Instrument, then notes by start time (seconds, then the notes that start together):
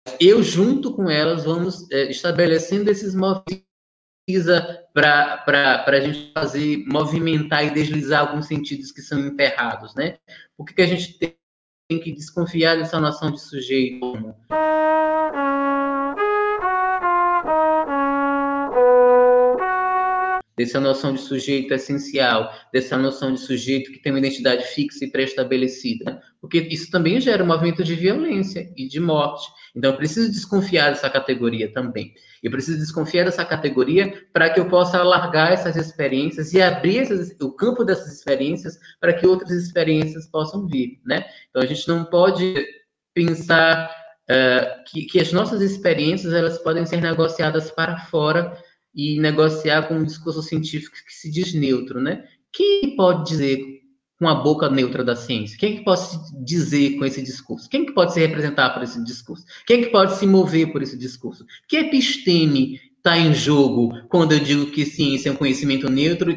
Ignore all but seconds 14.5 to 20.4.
trombone
14.50 D#4
15.33 C#4
16.16 G#4
16.61 F#4
17.01 F4
17.46 D#4
17.86 C#4
18.73 B3
19.59 F#4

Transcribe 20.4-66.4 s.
dessa noção de sujeito essencial, dessa noção de sujeito que tem uma identidade fixa e pré-estabelecida, porque isso também gera um movimento de violência e de morte. Então, eu preciso desconfiar dessa categoria também. Eu preciso desconfiar dessa categoria para que eu possa alargar essas experiências e abrir essas, o campo dessas experiências para que outras experiências possam vir, né? Então, a gente não pode pensar uh, que, que as nossas experiências elas podem ser negociadas para fora e negociar com um discurso científico que se diz neutro, né? Quem pode dizer com a boca neutra da ciência? Quem que pode dizer com esse discurso? Quem que pode se representar por esse discurso? Quem que pode se mover por esse discurso? Que episteme está em jogo quando eu digo que ciência é um conhecimento neutro e